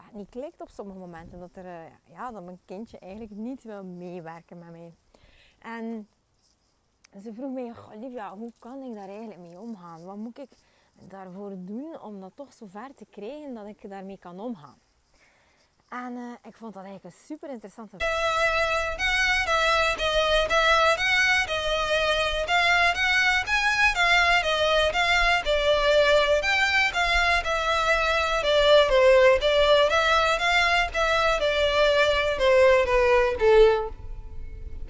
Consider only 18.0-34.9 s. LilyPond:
\new Staff \with { instrumentName = "violin" } { \time 4/4 \tempo 4 = 121 e''2 fis''4 e''4 | dis''4 e''4 fis''4 dis''4~ | dis''4 f''4 fis''4 gis''4 | f''4 dis''4 f''4 d''4~ |
d''4 g''4 f''4 e''4~ | e''4 d''4 c''4 d''4 | e''4 f''4 e''4 d''4~ | d''4 c''4 b'4 a'4 | }